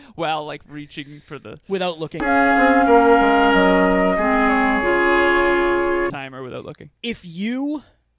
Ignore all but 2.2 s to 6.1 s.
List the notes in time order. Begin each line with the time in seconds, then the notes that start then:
2.20 C#4 G#4 F5
2.57 C4
2.85 A#3 A#4
3.20 G#3
3.53 F#3 D#5
4.17 G#3 C4 G#4
4.49 C#5
4.82 C#3 F4